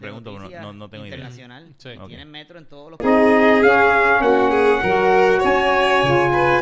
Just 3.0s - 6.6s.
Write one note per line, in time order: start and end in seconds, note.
3.00 3.62 C4
3.00 3.60 D#4
3.00 4.20 G#4
3.00 3.62 D#5
3.62 4.21 C#4
3.62 4.83 C#4
3.62 4.21 F5
4.21 4.81 A#3
4.21 4.50 F#4
4.21 5.41 F#5
4.50 4.80 G#4
4.82 5.42 F#3
4.82 6.04 F#4
4.82 5.39 A#4
5.39 6.02 C#4
5.39 6.29 C#5
5.39 6.61 G#5
6.02 6.61 C#3
6.02 6.61 F4
6.32 6.61 B4